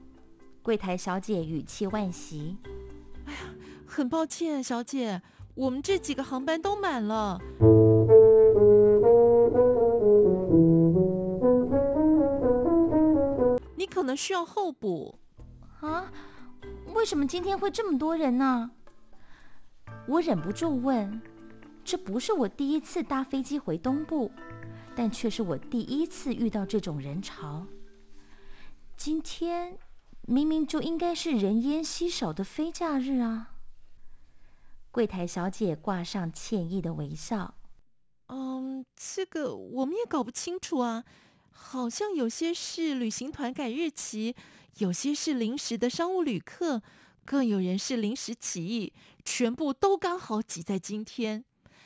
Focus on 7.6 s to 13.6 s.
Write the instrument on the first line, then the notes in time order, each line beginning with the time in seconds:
tuba
7.60 A2
8.07 A3
8.54 G#3
9.02 A#3
9.53 B3
9.75 A#3
9.99 G#3
10.24 F#3
10.49 E3
10.93 F#3
11.41 B3
11.70 C#4
11.94 D#4
12.17 C#4
12.42 B3
12.64 E4
12.91 D#4
13.13 C#4
13.38 B3